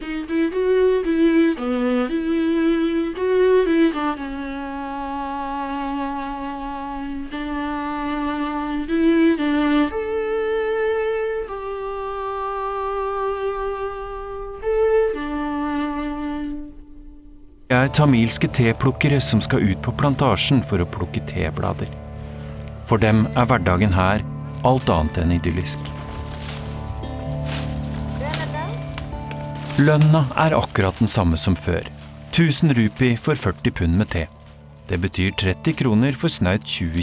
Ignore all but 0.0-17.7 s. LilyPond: \new Staff \with { instrumentName = "viola" } { \time 4/4 \tempo 4 = 115 dis'8 e'8 fis'4 e'4 b4 | e'2 fis'4 e'8 d'8 | cis'1~ | cis'2 d'2~ |
d'4 e'4 d'4 a'4~ | a'2 g'2~ | g'1 | a'4 d'2. | }